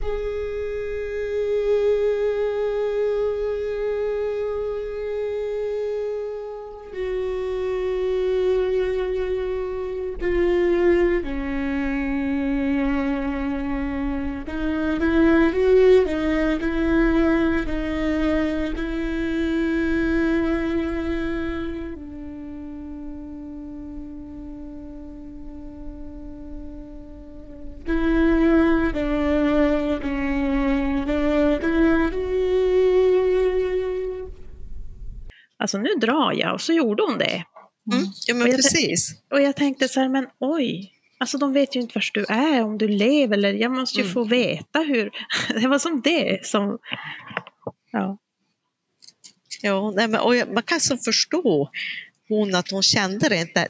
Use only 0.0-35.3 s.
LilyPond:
\new Staff \with { instrumentName = "viola" } { \time 4/4 \tempo 4 = 56 gis'1~ | gis'2~ gis'8 fis'4.~ | fis'4. f'4 cis'4.~ | cis'4. dis'8 e'8 fis'8 dis'8 e'8~ |
e'8 dis'4 e'2~ e'8~ | e'8 d'2.~ d'8~ | d'2 e'4 d'4 | cis'4 d'8 e'8 fis'2 | }